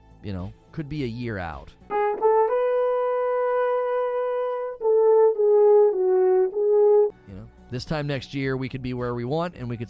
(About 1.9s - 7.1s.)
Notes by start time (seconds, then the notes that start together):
1.90 G#4
2.20 A4
2.48 B4
4.80 A4
5.35 G#4
5.92 F#4
6.52 G#4